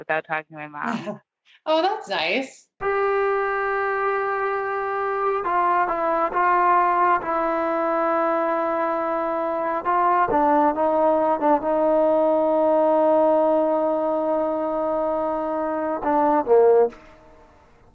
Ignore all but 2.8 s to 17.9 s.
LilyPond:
\new Staff \with { instrumentName = "trombone" } { \time 4/4 \tempo 4 = 136 g'1~ | g'2 f'4 e'4 | f'2 e'2~ | e'1 |
f'4 d'4 dis'4. d'8 | dis'1~ | dis'1~ | dis'2 d'4 ais4 | }